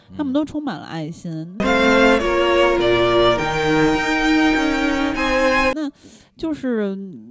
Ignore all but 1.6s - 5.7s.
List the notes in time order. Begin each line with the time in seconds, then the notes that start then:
1.60 A3 C4 C5 F5
2.18 A#3 F4 A#4 C#5
2.79 A#2 D5
3.36 D#3 D#4 G5
3.94 D#4
4.55 C#4
5.14 C4 C5 G#5